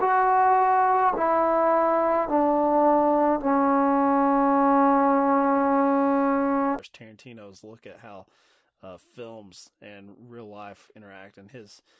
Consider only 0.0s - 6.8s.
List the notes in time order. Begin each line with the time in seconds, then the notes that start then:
0.00 F#4
1.16 E4
2.28 D4
3.40 C#4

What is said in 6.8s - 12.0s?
as Tarantino's look at how uh, films and real life interact, and his